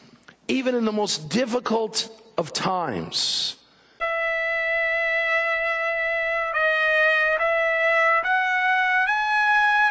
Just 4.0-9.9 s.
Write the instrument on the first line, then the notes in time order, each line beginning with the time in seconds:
trumpet
4.00 E5
6.53 D#5
7.38 E5
8.23 F#5
9.07 G#5